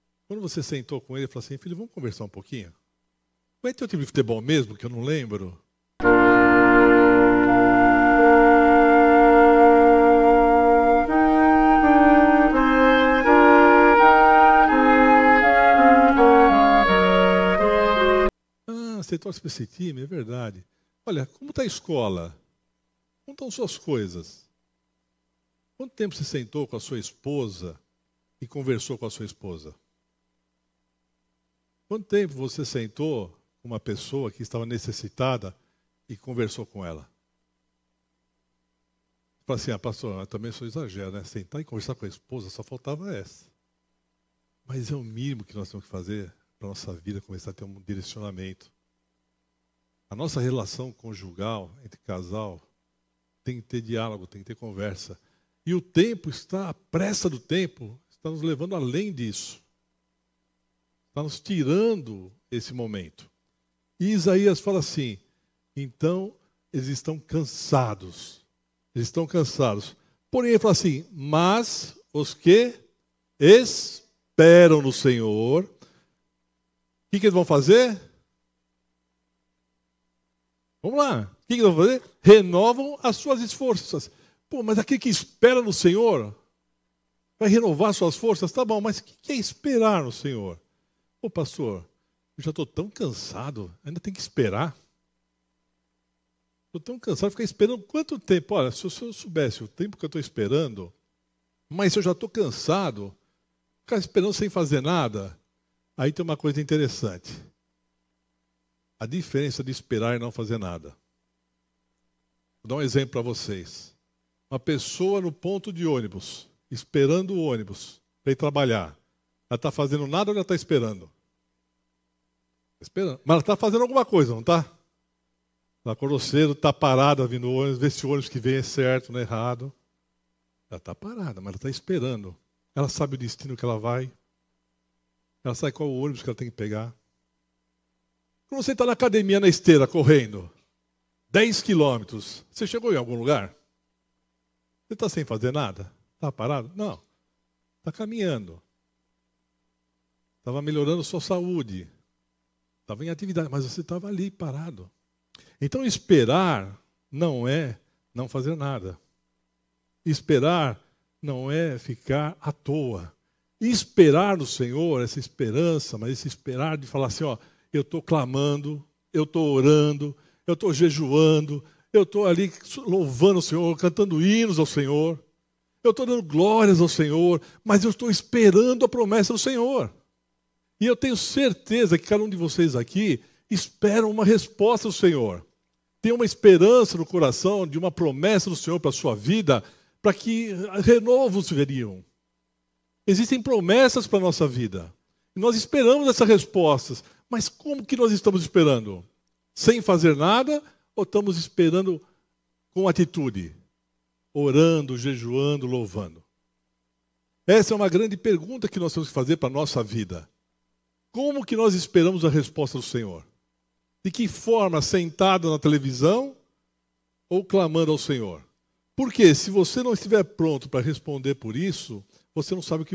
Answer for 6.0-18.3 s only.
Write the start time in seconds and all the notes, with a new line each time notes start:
6.00 A#2 D4 F4 A#4
7.46 A#4 F5
8.16 A#3
11.06 D#4 G5
11.81 D4
12.51 C4 C5 G#5
13.24 D4 F4 A#4
13.95 D#4 G5
14.67 C4 G#4 G#5
15.41 C#4 F5
15.76 C4
16.15 A#3 C#5 F#5
16.48 G#3 F5
16.84 F#3 A#4 D#5
17.58 G#3 G#4 C5
17.95 F#4